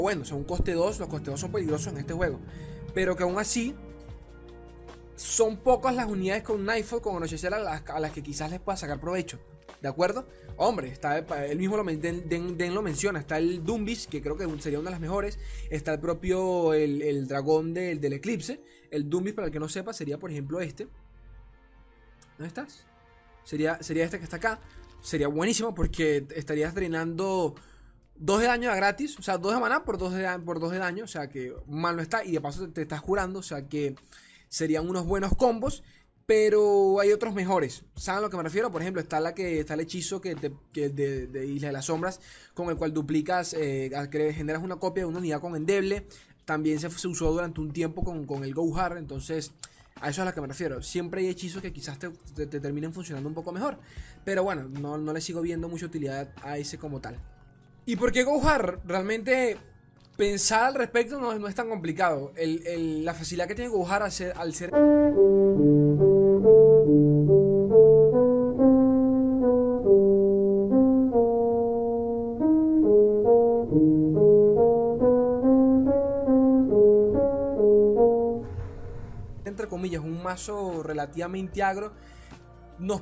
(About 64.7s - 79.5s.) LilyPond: \new Staff \with { instrumentName = "tuba" } { \time 4/4 \tempo 4 = 140 d'4 g4 d4 g4 | a4 d4 g4 a4 | b4 c'2 b4 | g2 c'4 ais4~ |
ais2 dis'4 gis4 | ais4 dis4 gis4 ais4 | b4 c'4 cis'4 c'4 | gis4 cis'4 gis4 ais4 | }